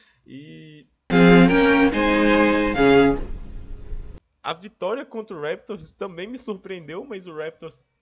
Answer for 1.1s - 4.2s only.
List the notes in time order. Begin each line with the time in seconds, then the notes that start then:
1.10 F3 C4 G#4 F5
1.47 A#3 C#4 A#4 G5
1.92 G#3 D#4 C5 G#5
2.73 C#3 C#4 G#4 F5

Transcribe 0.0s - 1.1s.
E